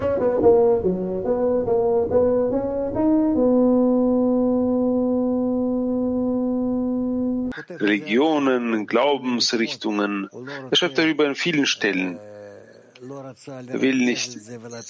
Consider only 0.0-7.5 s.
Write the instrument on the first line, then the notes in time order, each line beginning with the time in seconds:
tuba
0.00 C#4
0.19 B3
0.42 A#3
0.82 F#3
1.24 B3
1.66 A#3
2.10 B3
2.50 C#4
2.94 D#4
3.34 B3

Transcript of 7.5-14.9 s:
Religionen, Glaubensrichtungen. Er schreibt darüber an vielen Stellen. Will nicht,